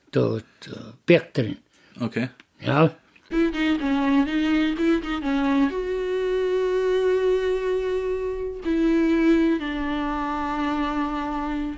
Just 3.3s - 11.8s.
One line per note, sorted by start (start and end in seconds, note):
3.32 3.53 E4
3.53 3.77 D#4
3.80 4.26 C#4
4.26 4.74 D#4
4.78 5.02 E4
5.02 5.21 D#4
5.21 5.70 C#4
5.70 8.60 F#4
8.64 9.59 E4
9.59 11.77 D4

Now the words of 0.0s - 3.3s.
da, da Berg drin. okay. Ja,